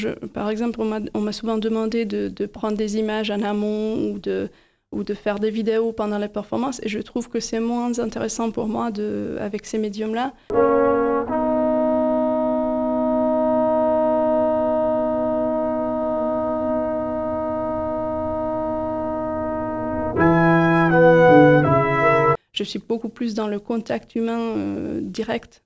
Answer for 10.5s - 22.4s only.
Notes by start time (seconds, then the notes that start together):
10.50 A#3 C#4 C#5 F#5
11.24 B3 D#4 B4
20.16 E3 E4 G#5
20.90 B3 F#5
21.27 D3
21.63 C#3 E4 E5
22.01 A#4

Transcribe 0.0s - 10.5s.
par exemple, on m'a souvent demandé de, prendre des images en amont ou de, ou de faire des vidéos pendant les performances, et je trouve que c'est moins intéressant pour moi de, avec ces médiums-là